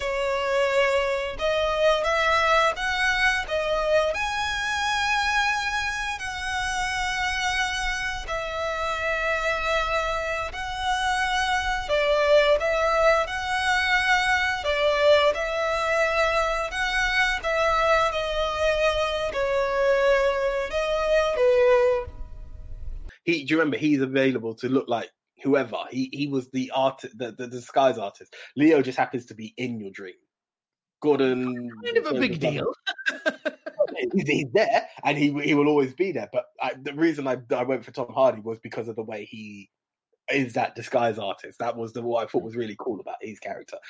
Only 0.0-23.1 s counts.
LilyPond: \new Staff \with { instrumentName = "violin" } { \time 4/4 \tempo 4 = 87 cis''2 dis''4 e''4 | fis''4 dis''4 gis''2~ | gis''4 fis''2. | e''2.~ e''16 fis''8.~ |
fis''4~ fis''16 d''4 e''4 fis''8.~ | fis''4~ fis''16 d''4 e''4.~ e''16~ | e''16 fis''4 e''4 dis''4.~ dis''16 | cis''2 dis''4 b'4 | }